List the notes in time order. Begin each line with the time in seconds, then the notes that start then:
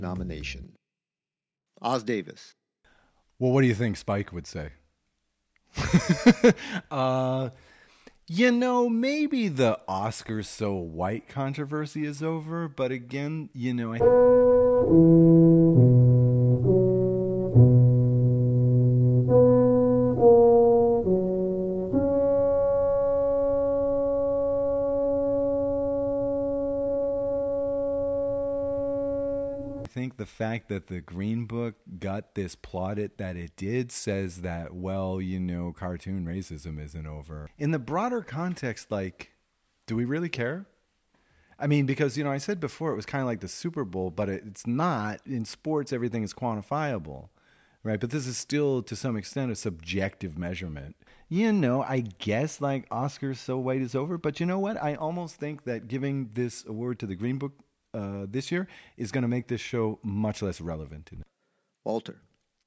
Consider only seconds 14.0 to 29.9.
14.00 B3
14.88 E3
15.74 B2
16.65 F#3
17.54 B2
19.27 B3
20.18 A#3
21.03 F#3
21.92 C#4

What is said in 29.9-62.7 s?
think the fact that the Green Book got this plotted that it did says that, well, you know, cartoon racism isn't over. In the broader context, like, do we really care? I mean, because, you know, I said before it was kind of like the Super Bowl, but it's not. In sports, everything is quantifiable right? But this is still, to some extent, a subjective measurement. You know, I guess like Oscars so white is over, but you know what? I almost think that giving this award to the Green Book uh, this year is going to make this show much less relevant. Walter.